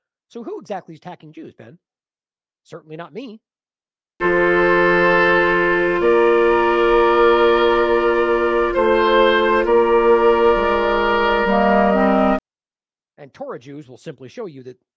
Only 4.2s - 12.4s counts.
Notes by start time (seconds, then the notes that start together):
4.20 F3 F4 A4 C5
6.00 A#3 A#4 D5
8.73 A3 C5
9.64 A#3 A#4 D5
10.55 G#3
11.44 G3 A#3 D#5
11.93 C4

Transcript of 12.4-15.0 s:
And Torah Jews will simply show you that